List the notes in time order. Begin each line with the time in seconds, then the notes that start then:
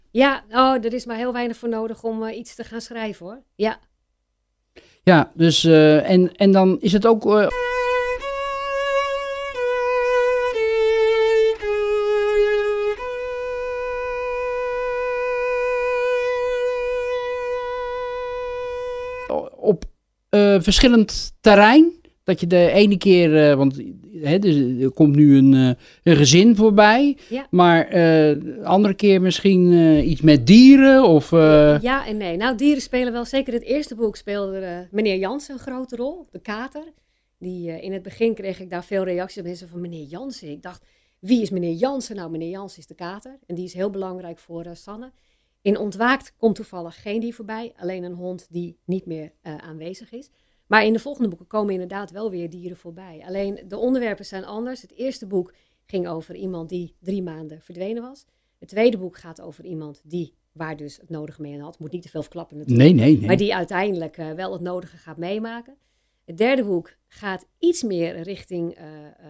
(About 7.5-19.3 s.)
7.50 B4
8.20 C#5
9.54 B4
10.53 A4
11.60 G#4
12.98 B4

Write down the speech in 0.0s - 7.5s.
Ja, oh, er is maar heel weinig voor nodig om eh, iets te gaan schrijven hoor. Ja, Ja, dus en, en dan is het ook